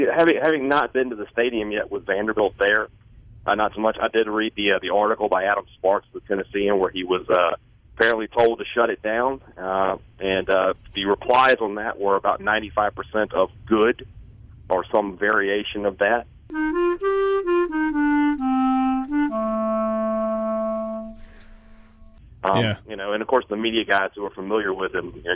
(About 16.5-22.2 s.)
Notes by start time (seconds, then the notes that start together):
16.50 D#4
16.72 F4
17.01 G4
17.43 F4
17.68 D#4
17.91 D4
18.36 C4
19.08 D4
19.29 A3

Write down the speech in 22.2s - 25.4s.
Um, yeah. You know, and of course the media guys who are familiar with him, you know,